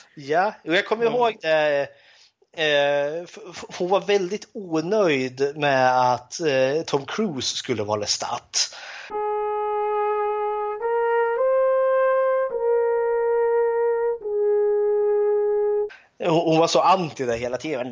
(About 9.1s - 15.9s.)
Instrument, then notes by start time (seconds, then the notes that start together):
horn
9.10 G#4
10.80 A#4
11.37 C5
12.50 A#4
14.20 G#4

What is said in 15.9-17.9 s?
Hon var så anti det hela tiden.